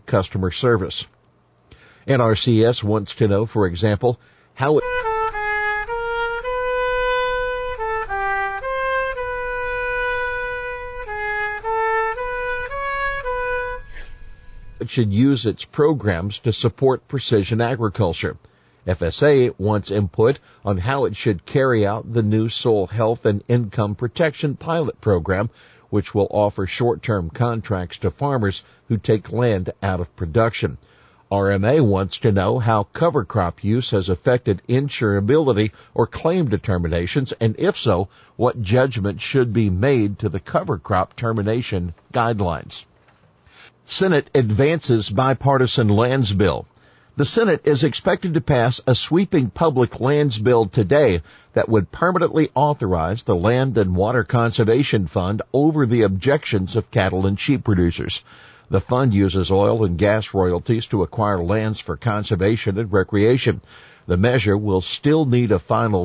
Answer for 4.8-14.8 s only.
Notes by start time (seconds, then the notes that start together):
4.80 B4
5.03 A4
5.32 G#4
5.87 A#4
6.43 B4
7.78 A4
8.08 G4
8.61 C5
9.15 B4
11.06 G#4
11.63 A4
12.16 B4
12.69 C#5
13.23 B4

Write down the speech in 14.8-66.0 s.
it should use its programs to support precision agriculture. FSA wants input on how it should carry out the new soil health and income protection pilot program which will offer short-term contracts to farmers who take land out of production. RMA wants to know how cover crop use has affected insurability or claim determinations, and if so, what judgment should be made to the cover crop termination guidelines. Senate advances bipartisan lands bill. The Senate is expected to pass a sweeping public lands bill today that would permanently authorize the Land and Water Conservation Fund over the objections of cattle and sheep producers. The fund uses oil and gas royalties to acquire lands for conservation and recreation. The measure will still need a final